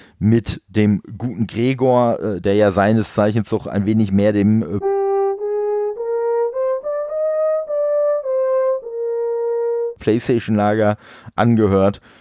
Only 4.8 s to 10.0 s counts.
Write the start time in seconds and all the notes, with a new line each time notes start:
4.81 G4
5.37 G#4
5.96 A#4
6.52 C5
6.83 D5
7.09 D#5
7.67 D5
8.23 C5
8.82 A#4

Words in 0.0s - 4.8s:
mit dem guten Gregor, äh, der ja seines Zeichens doch ein wenig mehr dem äh,